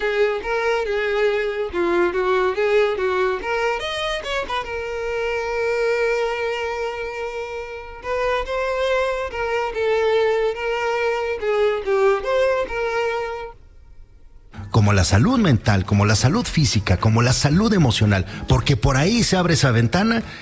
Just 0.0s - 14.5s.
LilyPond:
\new Staff \with { instrumentName = "violin" } { \time 4/4 \tempo 4 = 142 gis'4 ais'4 gis'2 | f'4 fis'4 gis'4 fis'4 | ais'4 dis''4 cis''8 b'8 ais'4~ | ais'1~ |
ais'2. b'4 | c''2 ais'4 a'4~ | a'4 ais'2 gis'4 | g'4 c''4 ais'2 | }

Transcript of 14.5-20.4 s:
como la salud mental, como la salud física, como la salud emocional, porque por ahí se abre esa ventana